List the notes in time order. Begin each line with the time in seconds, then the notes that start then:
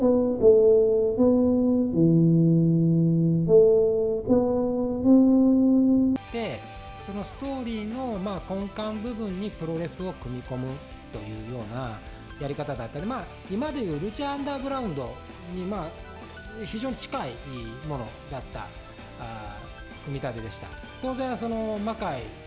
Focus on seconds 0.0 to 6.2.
0.00 B3
0.41 A3
1.17 B3
1.93 E3
3.47 A3
4.28 B3
5.03 C4